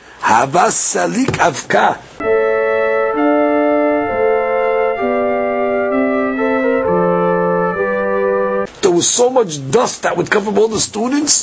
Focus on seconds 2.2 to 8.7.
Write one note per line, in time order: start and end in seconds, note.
2.20 3.13 A3
2.20 4.96 A4
2.20 3.15 C#5
2.20 3.12 E5
3.13 4.06 D4
3.13 4.07 D5
3.13 5.91 F5
4.07 5.00 A3
4.07 4.99 C5
4.96 5.90 B3
4.96 6.35 G4
4.96 6.38 D5
5.90 6.83 C4
5.90 6.83 E5
6.36 6.59 A4
6.36 7.74 C5
6.62 6.82 A#4
6.82 7.73 F3
6.82 7.75 A4
6.82 8.66 D5
7.73 8.65 G3
7.73 8.66 G4
7.73 8.66 B4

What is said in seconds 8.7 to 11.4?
there was so much dust that would cover all the students.